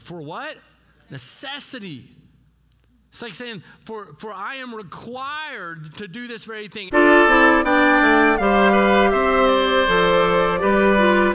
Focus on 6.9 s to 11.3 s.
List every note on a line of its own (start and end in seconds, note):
6.92 7.26 D4
6.92 7.28 F4
6.92 7.64 A4
6.92 7.65 D5
7.26 7.63 C4
7.26 7.64 E4
7.63 8.00 B3
7.63 8.38 D4
7.63 8.38 D5
7.63 8.37 G5
8.01 8.38 A3
8.37 9.12 G3
8.37 9.87 G4
8.37 8.72 C5
8.37 9.11 F5
8.72 9.09 B4
9.11 9.86 C4
9.11 10.60 C5
9.11 9.47 E5
9.47 11.32 D5
9.87 10.62 F3
9.87 10.59 A4
10.59 11.34 G3
10.59 10.96 G4
10.59 11.34 B4
10.97 11.34 F4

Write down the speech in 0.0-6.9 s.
For what? Necessity. It's like saying, for, for I am required to do this very thing.